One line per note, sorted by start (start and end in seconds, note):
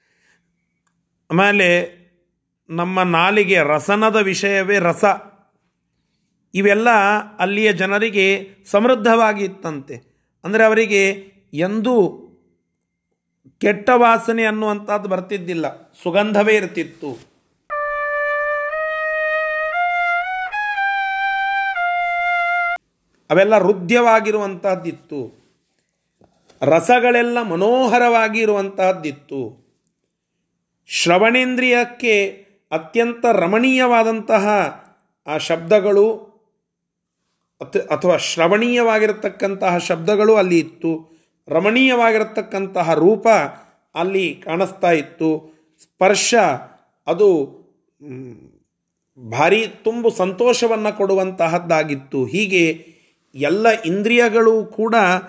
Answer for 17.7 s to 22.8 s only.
17.70 18.70 D5
18.70 19.72 D#5
19.72 20.22 F5
20.22 20.48 F#5
20.51 20.76 G#5
20.76 21.75 G5
21.75 22.76 F5